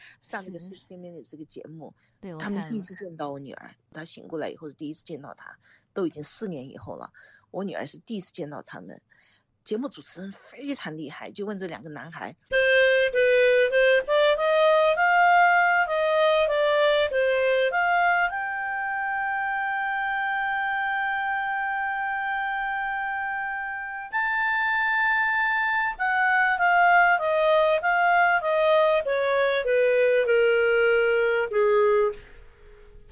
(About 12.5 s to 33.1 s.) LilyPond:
\new Staff \with { instrumentName = "clarinet" } { \time 4/4 \tempo 4 = 98 c''4 b'4 c''8 d''8 dis''4 | f''4. dis''4 d''4 c''8~ | c''8 f''4 g''2~ g''8~ | g''1~ |
g''2. a''4~ | a''2 fis''4 f''4 | dis''4 f''4 dis''4 cis''4 | b'4 ais'2 gis'4 | }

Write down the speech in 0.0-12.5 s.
上那个 Sixty Minutes 这个节目。对，他们第一次见到我女儿，她醒过来以后是第一次见到她，都已经四年以后了。我女儿是第一次见到他们。节目主持人非常厉害，就问这两个男孩。